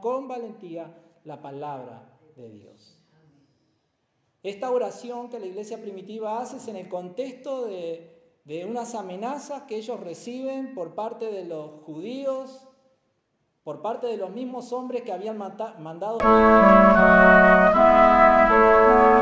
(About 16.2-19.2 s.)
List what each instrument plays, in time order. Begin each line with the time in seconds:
16.20 clarinet A3, bassoon A3, oboe E4, flute C#5
16.59 bassoon G3
16.94 bassoon F#3, oboe F#4, flute D#5
17.72 bassoon G#3, clarinet B3, oboe E4, flute E5
18.48 bassoon A3, clarinet A3, flute C#5
18.85 clarinet B3